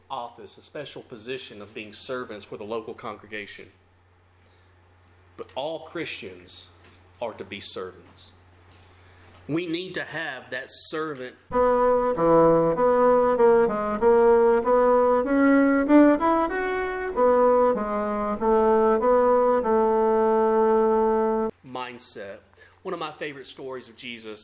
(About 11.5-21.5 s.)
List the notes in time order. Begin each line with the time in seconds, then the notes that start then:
11.51 B3
12.16 E3
12.75 B3
13.37 A#3
13.67 G#3
14.00 A#3
14.63 B3
15.24 C#4
15.86 D4
16.19 E4
16.49 F#4
17.14 B3
17.74 G#3
18.39 A3
18.99 B3
19.62 A3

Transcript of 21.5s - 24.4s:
mindset. One of my favorite stories of Jesus